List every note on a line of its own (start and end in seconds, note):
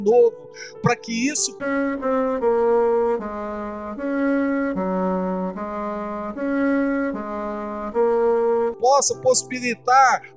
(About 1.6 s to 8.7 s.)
1.60 1.97 C#4
2.01 2.40 C4
2.40 3.19 A#3
3.19 3.96 G#3
3.96 4.74 C#4
4.74 5.53 F#3
5.55 6.34 G#3
6.34 7.13 C#4
7.13 7.92 G#3
7.93 8.72 A#3